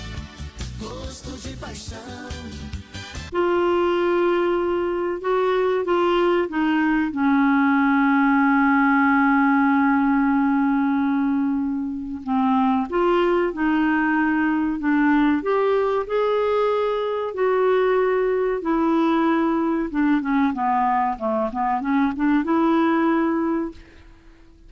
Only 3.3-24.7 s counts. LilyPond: \new Staff \with { instrumentName = "clarinet" } { \time 4/4 \tempo 4 = 94 f'2. fis'4 | f'4 dis'4 cis'2~ | cis'1~ | cis'2 c'4 f'4 |
dis'2 d'4 g'4 | gis'2 fis'2 | e'2 d'8 cis'8 b4 | a8 b8 cis'8 d'8 e'2 | }